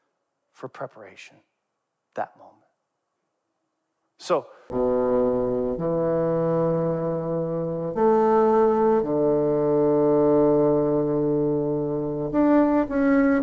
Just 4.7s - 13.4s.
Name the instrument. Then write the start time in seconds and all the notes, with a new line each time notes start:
bassoon
4.70 B2
5.77 E3
7.94 A3
9.02 D3
12.31 D4
12.88 C#4